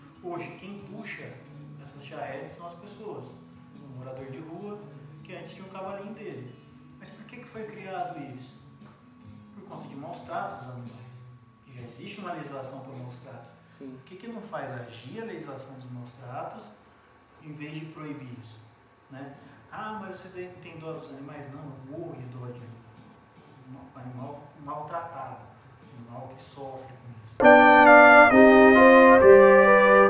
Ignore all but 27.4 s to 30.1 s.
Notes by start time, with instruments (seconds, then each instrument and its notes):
27.40 tuba B3, trombone D4, horn D5, trumpet G5
27.86 trumpet F5
28.30 tuba C4, trombone D#4, horn G4, trumpet D#5
28.74 trombone F4, horn C5
29.19 tuba G3, trombone G4, trumpet D5
29.65 horn B4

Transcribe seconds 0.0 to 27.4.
Hoje, quem puxa essas charretes são as pessoas. Um morador de rua que antes tinha um cavalinho dele. Mas por que, que foi criado isso? Por conta de maus tratos dos animais. Já existe uma legislação para maus tratos. Sim. Por que, que não faz agir a legislação dos maus tratos em vez de proibir isso? Né? Ah, mas você tem dó dos animais? Não, eu morro de dó de animal. animal maltratado, animal que sofre com isso.